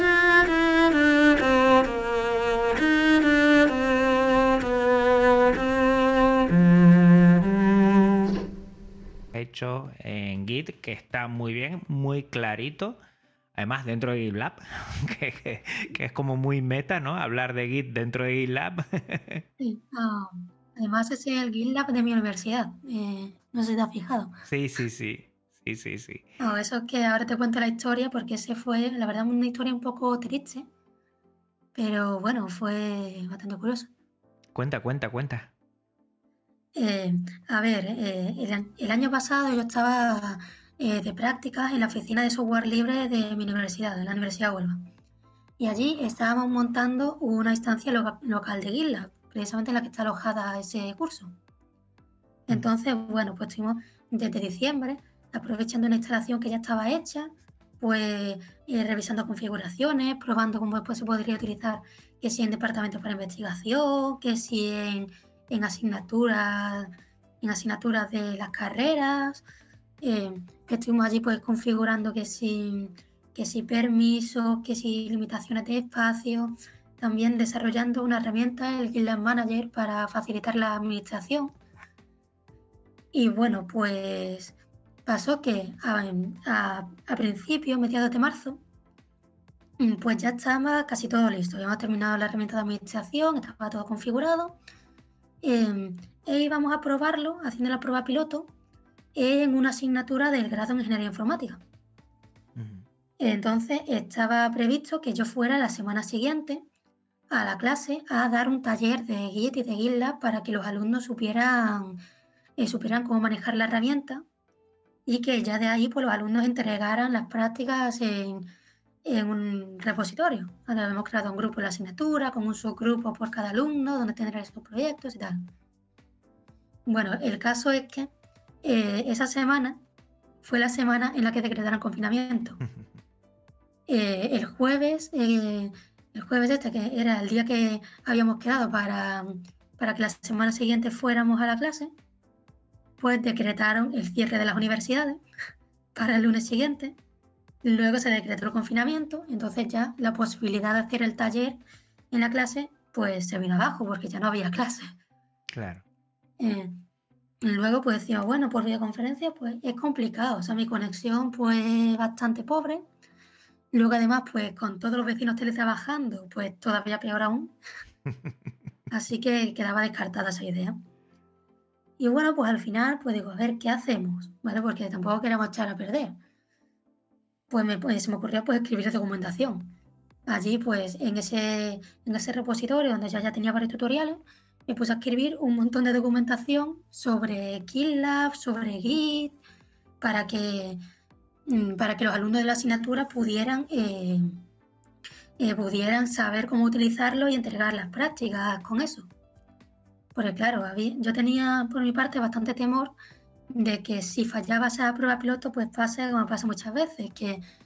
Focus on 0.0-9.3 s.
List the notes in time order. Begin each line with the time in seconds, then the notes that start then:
0.00 F4
0.47 E4
0.91 D4
1.40 C4
1.85 A#3
2.78 D#4
3.22 D4
3.68 C4
4.61 B3
5.56 C4
6.49 F3
7.41 G3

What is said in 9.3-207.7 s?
hecho en Git, que está muy bien, muy clarito. Además, dentro de GitLab, que, es como muy meta, ¿no? Hablar de Git dentro de GitLab. sí, ah, Además, ese es el GitLab de mi universidad. Eh, no sé si te has fijado. Sí, sí, sí. Sí, sí, sí. No, eso es que ahora te cuento la historia porque ese fue, la verdad, una historia un poco triste. Pero bueno, fue bastante curioso. Cuenta, cuenta, cuenta. Eh, a ver, eh, el, año pasado yo estaba de prácticas en la oficina de software libre de mi universidad, de la Universidad de Huelva. Y allí estábamos montando una instancia local de GitLab precisamente la que está alojada ese curso. Entonces, bueno, pues estuvimos desde diciembre aprovechando una instalación que ya estaba hecha, pues eh, revisando configuraciones, probando cómo después se podría utilizar, que si en departamentos para investigación, que si en, asignaturas, en asignaturas de las carreras, eh, que estuvimos allí pues configurando que si, que si permisos, que si limitaciones de espacio, también desarrollando una herramienta, el GitLab Manager, para facilitar la administración. Y bueno, pues pasó que a, principios, mediados de marzo, pues ya estaba casi todo listo. Ya hemos terminado la herramienta de administración, estaba todo configurado. Eh, e íbamos a probarlo haciendo la prueba piloto en una asignatura del grado en Ingeniería Informática. Entonces estaba previsto que yo fuera la semana siguiente a la clase a dar un taller de Git y de GitLab para que los alumnos supieran, eh, supieran cómo manejar la herramienta y que ya de ahí pues, los alumnos entregaran las prácticas en, un repositorio. Ahora hemos creado un grupo en la asignatura con un subgrupo por cada alumno donde tendrán estos proyectos y tal. Bueno, el caso es que eh, esa semana fue la semana en la que decretaron confinamiento. Eh, el jueves el jueves este, que era el día que habíamos quedado para, para que la semana siguiente fuéramos a la clase, pues decretaron el cierre de las universidades para el lunes siguiente. Luego se decretó el confinamiento, entonces ya la posibilidad de hacer el taller en la clase, pues se vino abajo porque ya no había clase. Claro. Eh, luego pues decía, bueno, por videoconferencia pues es complicado, o sea, mi conexión pues bastante pobre Luego además, pues con todos los vecinos teletrabajando, pues todavía peor aún. Así que quedaba descartada esa idea. Y bueno, pues al final, pues digo, a ver, ¿qué hacemos? ¿Vale? Porque tampoco queremos echar a perder. Pues, me, pues se me ocurrió pues escribir documentación. Allí, pues en ese, en ese repositorio donde ya, ya tenía varios tutoriales, me puse a escribir un montón de documentación sobre GitLab, sobre Git, para que para que los alumnos de la asignatura pudieran, eh, eh, pudieran saber cómo utilizarlo y entregar las prácticas con eso. Porque claro, yo tenía por mi parte bastante temor de que si fallaba esa prueba piloto, pues pase como pasa muchas veces, que,